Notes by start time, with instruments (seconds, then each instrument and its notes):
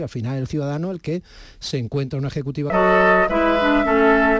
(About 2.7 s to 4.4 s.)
2.70 bassoon F#3, clarinet F#4, oboe A4, flute D#5
3.28 bassoon G#3, clarinet E4, oboe B4, flute E5
3.60 clarinet D4
3.83 bassoon A3, clarinet C#4, oboe A4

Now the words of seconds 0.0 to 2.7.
al final el ciudadano el que se encuentra una ejecutiva